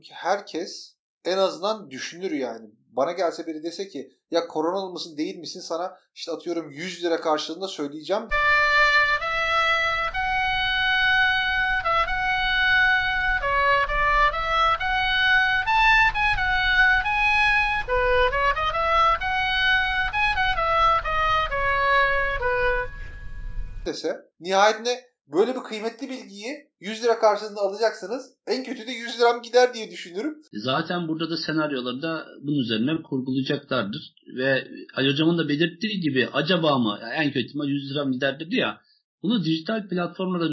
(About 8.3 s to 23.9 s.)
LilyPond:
\new Staff \with { instrumentName = "oboe" } { \time 4/4 \tempo 4 = 132 d''2 e''2 | fis''2.~ fis''8. e''16~ | e''16 fis''2. cis''8.~ | cis''16 d''4 e''4 fis''4.~ fis''16~ |
fis''16 a''4 gis''8 fis''4. gis''8.~ | gis''4 b'4 cis''8 dis''8 e''4 | fis''2 gis''8 fis''8 e''4 | dis''4 cis''2 b'4 | }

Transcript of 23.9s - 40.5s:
dese nihayetinde Böyle bir kıymetli bilgiyi 100 lira karşılığında alacaksınız. En kötü de 100 liram gider diye düşünürüm. Zaten burada da senaryoları da bunun üzerine kurgulayacaklardır. Ve Ali Hocam'ın da belirttiği gibi acaba mı en kötü ihtimal 100 liram gider dedi ya. Bunu dijital platformlarda